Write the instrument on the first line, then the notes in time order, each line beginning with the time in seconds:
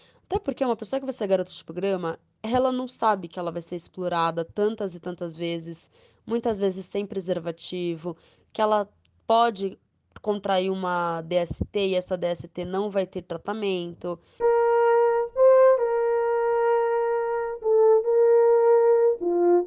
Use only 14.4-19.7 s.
horn
14.40 A#4
15.35 C5
15.78 A#4
17.61 A4
18.03 A#4
19.20 F4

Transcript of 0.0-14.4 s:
Até porque uma pessoa que vai ser garota de programa, ela não sabe que ela vai ser explorada tantas e tantas vezes, muitas vezes sem preservativo, que ela pode contrair uma DST e essa DST não vai ter tratamento.